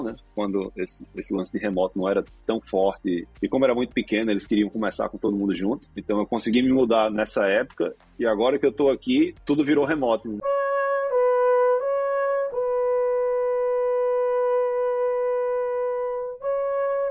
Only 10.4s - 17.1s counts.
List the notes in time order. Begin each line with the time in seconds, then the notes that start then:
10.41 C#5
11.10 B4
11.79 C#5
12.52 B4
16.41 C#5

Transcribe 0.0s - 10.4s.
né? Quando esse, esse lance de remoto não era tão forte. E como era muito pequeno, eles queriam começar com todo mundo junto. Então, eu consegui me mudar nessa época. E agora que eu tô aqui, tudo virou remoto?